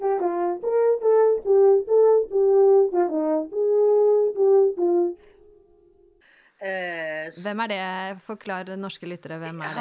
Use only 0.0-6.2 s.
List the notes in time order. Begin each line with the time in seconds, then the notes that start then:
0.00 G4
0.19 F4
0.62 A#4
1.01 A4
1.45 G4
1.87 A4
2.30 G4
2.92 F4
3.09 D#4
3.51 G#4
4.35 G4
4.77 F4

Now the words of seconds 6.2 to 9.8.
Eh, hvem er det? Forklar norske lyttere, hvem er det?